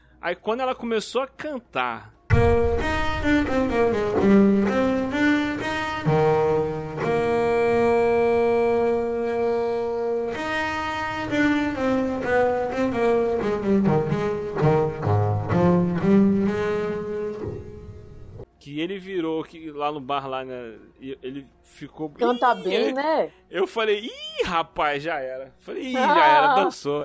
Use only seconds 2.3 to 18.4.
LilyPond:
\new Staff \with { instrumentName = "double bass" } { \time 4/4 \tempo 4 = 127 ais4 dis'4 d'8 c'8 ais8 gis8 | g4 c'4 d'4 dis'4 | dis2 ais2~ | ais1~ |
ais4 dis'2 d'4 | c'4 b4 c'8 ais4 gis8 | g8 dis8 gis4 dis4 gis,4 | f4 g4 gis2 | }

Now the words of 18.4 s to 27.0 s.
que ele virou que lá no bar lá, né? Ele ficou. Canta Ih, bem, né? Eu falei, ih, rapaz, já era. Falei, ih, já era, dançou.